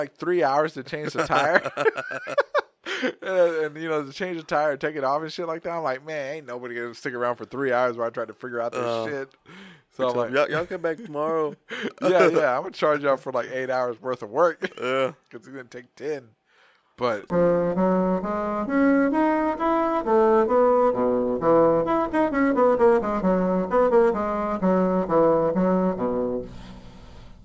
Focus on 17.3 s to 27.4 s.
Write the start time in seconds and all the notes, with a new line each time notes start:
17.30 F3
17.75 F#3
18.22 G#3
18.66 C#4
19.11 D#4
19.58 E4
20.04 A3
20.47 B3
20.93 B2
21.40 E3
21.85 E4
22.12 D#4
22.31 C#4
22.54 B3
22.78 A#3
23.01 G#3
23.21 F#3
23.70 B3
23.90 A#3
24.13 G#3
24.61 F#3
25.07 E3
25.54 F#3
25.96 B2